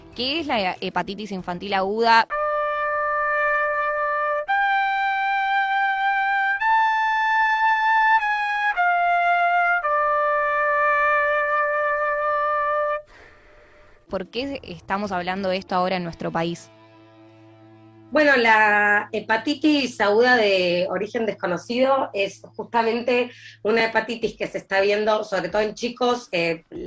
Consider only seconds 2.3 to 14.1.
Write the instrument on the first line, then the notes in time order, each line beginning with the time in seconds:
trumpet
2.30 D5
4.47 G5
6.60 A5
8.19 G#5
8.75 F5
9.82 D5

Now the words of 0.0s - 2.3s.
¿Qué es la hepatitis infantil aguda?